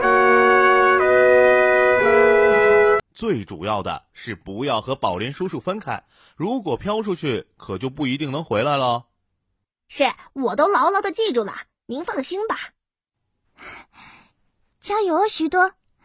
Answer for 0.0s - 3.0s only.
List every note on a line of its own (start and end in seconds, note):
0.00 0.99 A#3
0.00 1.99 F#4
0.00 0.99 C#5
0.00 0.99 F#5
0.99 1.99 B3
0.99 2.99 B4
0.99 1.99 D#5
1.99 2.50 A#3
1.99 2.99 G#4
1.99 3.00 E5
2.50 3.00 G#3